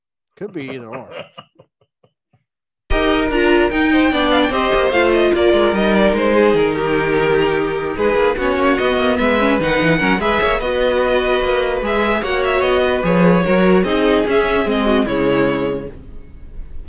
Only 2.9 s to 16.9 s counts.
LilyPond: <<
  \new Staff \with { instrumentName = "violin" } { \time 4/4 \tempo 4 = 148 dis''4 ais''4 g''4. f''16 g''16 | dis''4 f''8 dis''8 d''4 dis''8 d''8 | c''4 ais'2.~ | ais'8 b'4 cis''4 dis''4 e''8~ |
e''8 fis''4. e''4 dis''4~ | dis''2 e''4 fis''8 e''8 | dis''4 cis''2 dis''4 | e''4 dis''4 cis''2 | }
  \new Staff \with { instrumentName = "violin" } { \time 4/4 ais'2~ ais'8 c''8 d''4 | c''2 ais'2~ | ais'8 gis'4 g'2~ g'8~ | g'8 gis'4 fis'2 b'8~ |
b'4. ais'8 b'8 cis''8 b'4~ | b'2. cis''4~ | cis''8 b'4. ais'4 gis'4~ | gis'4. fis'8 e'2 | }
  \new Staff \with { instrumentName = "viola" } { \time 4/4 g'4 f'4 dis'4 d'4 | g'4 f'2 dis'4~ | dis'1~ | dis'4. cis'4 b4. |
cis'8 dis'4 cis'8 gis'4 fis'4~ | fis'2 gis'4 fis'4~ | fis'4 gis'4 fis'4 dis'4 | cis'4 c'4 gis2 | }
  \new Staff \with { instrumentName = "cello" } { \time 4/4 dis'4 d'4 dis'4 b4 | c'8 ais8 a4 ais8 gis8 g4 | gis4 dis2.~ | dis8 gis8 ais8 b8 ais8 b8 ais8 gis8~ |
gis8 dis8 e8 fis8 gis8 ais8 b4~ | b4 ais4 gis4 ais4 | b4 f4 fis4 c'4 | cis'4 gis4 cis2 | }
>>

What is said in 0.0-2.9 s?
Could be either or.